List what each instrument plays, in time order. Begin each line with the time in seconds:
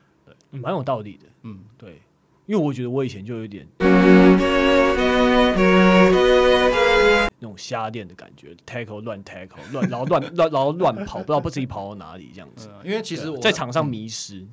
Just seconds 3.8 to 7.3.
3.80 cello F#3, viola A#3, violin C#4 F#4
4.37 cello A#3, viola C#4, violin F#4 C#5
4.95 cello B3, viola B3, violin D#5
5.54 cello F#3, viola F#4, violin A#4 C#5
6.10 cello B3, violin B4 D#5
6.71 cello A#3, viola G#4, violin F5
7.00 cello G#3